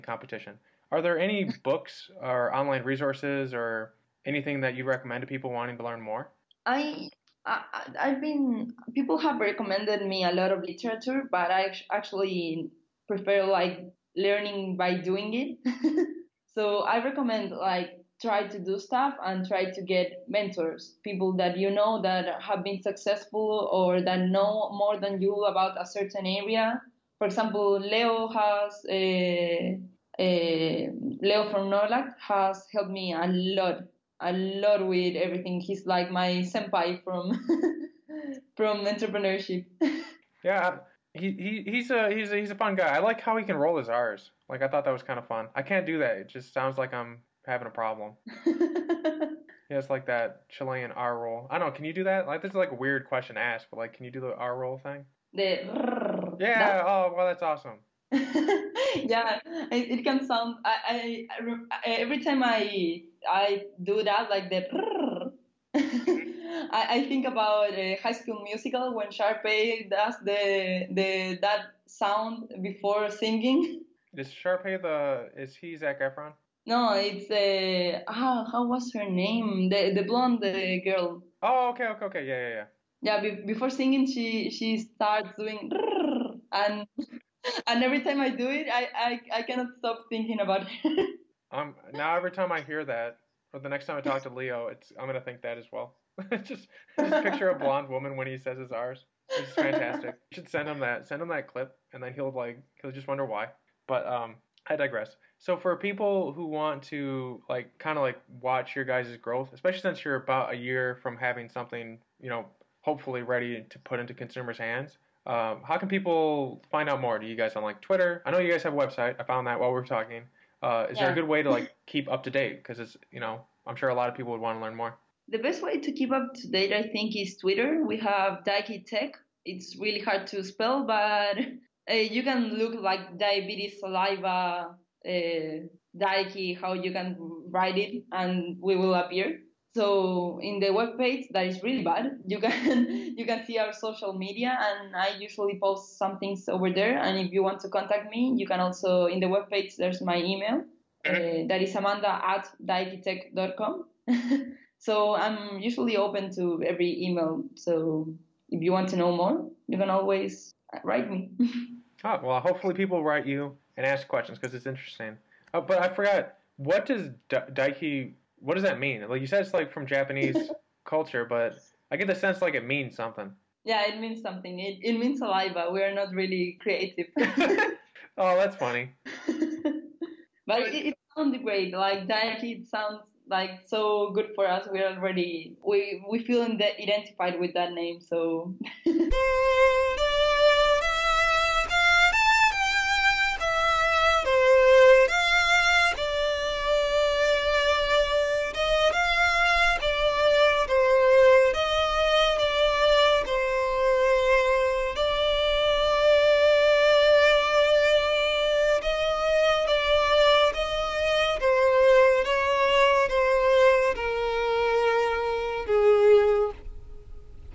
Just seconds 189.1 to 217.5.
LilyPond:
\new Staff \with { instrumentName = "violin" } { \time 4/4 \tempo 4 = 70 c''4 d''4 e''4 f''8 a''8 | g''4 e''4 c''4 f''4 | d''2. dis''8 f''8~ | f''8 d''4 c''4 dis''4 d''8~ |
d''8 c''2 d''4.~ | d''2. dis''4 | d''4 dis''4 c''4 cis''4 | c''4 ais'2 gis'4 | }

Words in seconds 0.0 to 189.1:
competition. Are there any books or online resources or anything that you recommend to people wanting to learn more? I I, I've been people have recommended me a lot of literature, but I actually prefer like learning by doing it. so I recommend like try to do stuff and try to get mentors, people that you know that have been successful or that know more than you about a certain area. For example, Leo has a, a Leo from Norlac has helped me a lot a lot with everything. He's like my senpai from from entrepreneurship. yeah, he, he he's a he's a he's a fun guy. I like how he can roll his R's. Like I thought that was kind of fun. I can't do that. It just sounds like I'm having a problem. yeah, it's like that Chilean R roll. I don't know. Can you do that? Like this is like a weird question to ask, but like, can you do the R roll thing? The yeah. That? Oh well, that's awesome. Yeah, it, it, can sound. I, I, I every time I I do that like the. I, I think about uh, High School Musical when Sharpay does the the that sound before singing. Is Sharpay the is he Zac Efron? No, it's uh how how was her name? The the blonde girl. Oh, okay, okay, okay, yeah, yeah, yeah. Yeah, be, before singing, she she starts doing and and every time I do it, I I, I cannot stop thinking about it. um, now every time I hear that, or the next time I talk to Leo, it's I'm gonna think that as well. just just picture a blonde woman when he says his R's. It's fantastic. You should send him that. Send him that clip, and then he'll like he'll just wonder why. But um, I digress. So for people who want to like kind of like watch your guys' growth, especially since you're about a year from having something, you know, hopefully ready to put into consumers' hands. Um, how can people find out more? Do you guys on like Twitter? I know you guys have a website. I found that while we were talking. Uh, is yeah. there a good way to like keep up to date? Because it's you know I'm sure a lot of people would want to learn more. The best way to keep up to date, I think, is Twitter. We have Daeki Tech. It's really hard to spell, but uh, you can look like diabetes saliva uh, Daeki, how you can write it, and we will appear. So in the web page that is really bad, you can you can see our social media, and I usually post some things over there. And if you want to contact me, you can also in the web page. There's my email. Uh, that is Amanda at daekitech.com. so I'm usually open to every email. So if you want to know more, you can always write me. oh well, hopefully people write you and ask questions because it's interesting. Oh, but I forgot. What does daeki? What does that mean? Like you said, it's like from Japanese culture, but I get the sense like it means something. Yeah, it means something. It, it means saliva. We are not really creative. oh, that's funny. but it, it sounds great. Like daeki, it sounds like so good for us. We're already we we feel identified with that name, so.